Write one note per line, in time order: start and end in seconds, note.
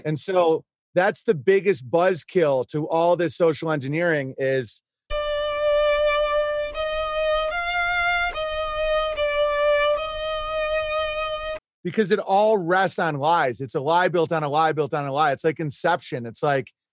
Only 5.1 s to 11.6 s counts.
5.10 6.71 D5
6.74 7.51 D#5
7.51 8.32 F5
8.34 9.15 D#5
9.16 9.96 D5
9.96 11.59 D#5